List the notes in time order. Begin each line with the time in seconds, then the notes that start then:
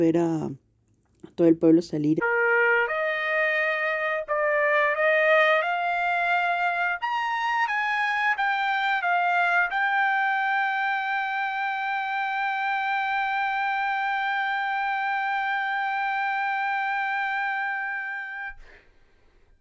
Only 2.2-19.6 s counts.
2.20 A#4
2.87 D#5
4.28 D5
4.95 D#5
5.62 F5
7.01 A#5
7.67 G#5
8.37 G5
9.02 F5
9.70 G5